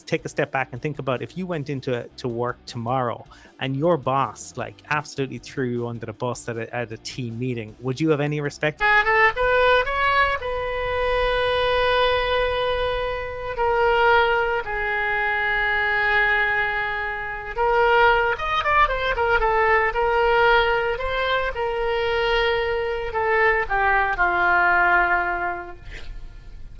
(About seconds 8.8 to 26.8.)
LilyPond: \new Staff \with { instrumentName = "oboe" } { \time 4/4 \tempo 4 = 113 gis'8 a'8 b'4 cis''4 b'4~ | b'1~ | b'4 ais'2 gis'4~ | gis'1~ |
gis'8 ais'4. dis''8 d''8 c''8 ais'8 | a'4 ais'2 c''4 | ais'2. a'4 | g'4 f'2. | }